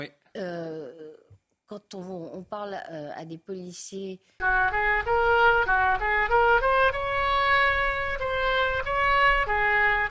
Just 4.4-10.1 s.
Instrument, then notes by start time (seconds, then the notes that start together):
oboe
4.40 F#4
4.71 G#4
5.06 A#4
5.66 F#4
5.99 G#4
6.29 A#4
6.61 C5
6.92 C#5
8.19 C5
8.85 C#5
9.46 G#4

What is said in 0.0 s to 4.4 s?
ah, quand on, on parle à des policiers